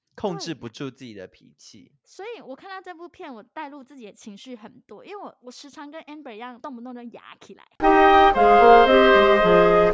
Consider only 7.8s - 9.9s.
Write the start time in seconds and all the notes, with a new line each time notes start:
7.80 D#4 G4 D#5 G5
8.33 G#3 G#4 C5 F5
8.59 A#3
8.85 C4 G4 D#5
9.15 G#3
9.40 F3 G#4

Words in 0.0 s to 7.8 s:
控制不住自己的脾气，所以我看到这部片，我带入自己的情绪很多，因为我我时常跟 Amber 一样，动不动就哑起来。